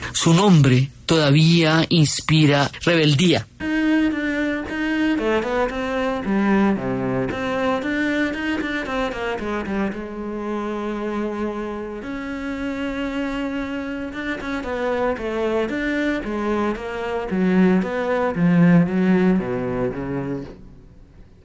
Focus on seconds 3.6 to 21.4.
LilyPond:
\new Staff \with { instrumentName = "cello" } { \time 4/4 \tempo 4 = 114 dis'4 d'4 dis'4 a8 b8 | c'4 g4 c4 c'4 | d'4 dis'8 d'8 c'8 ais8 gis8 g8 | gis1 |
cis'1 | d'8 cis'8 b4 a4 d'4 | gis4 ais4 fis4 b4 | f4 fis4 b,4 cis4 | }